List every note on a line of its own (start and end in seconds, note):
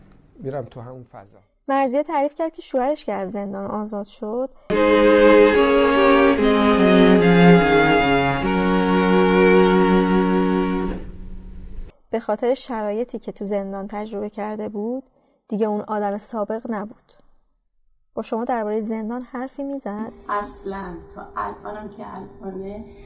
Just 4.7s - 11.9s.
4.70 5.52 G#3
4.70 5.54 D#4
4.70 5.94 G#4
4.70 5.55 C5
5.54 6.37 A#3
5.54 6.37 C#4
5.54 6.37 C#5
5.94 6.35 G4
6.36 6.78 G#3
6.36 7.19 C4
6.36 8.42 G#4
6.36 7.21 D#5
6.78 7.19 F#3
7.19 7.60 F3
7.19 10.90 C#4
7.19 8.44 F5
7.62 7.99 D#3
7.99 8.41 C#3
8.42 10.89 F#3
8.42 10.89 F#4
8.42 10.90 A#4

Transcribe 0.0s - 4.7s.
میرم تو همون فضا. مرزیه تعریف کرد که شوهرش که از زندان آزاد شد